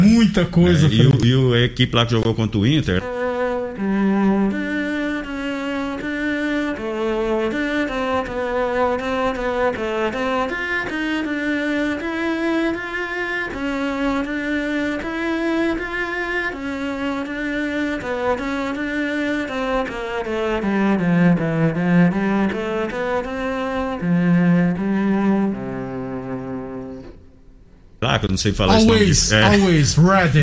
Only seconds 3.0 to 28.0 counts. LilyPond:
\new Staff \with { instrumentName = "cello" } { \time 4/4 \tempo 4 = 80 b4 g4 d'4 cis'4 | d'4 a4 d'8 c'8 b4 | c'8 b8 a8 c'8 f'8 dis'8 d'4 | e'4 f'4 cis'4 d'4 |
e'4 f'4 cis'4 d'4 | b8 cis'8 d'4 c'8 ais8 a8 g8 | f8 e8 f8 g8 a8 b8 c'4 | f4 g4 c2 | }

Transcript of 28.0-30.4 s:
lá, que eu não sei falar esse nome. Always, de- é, always, Red.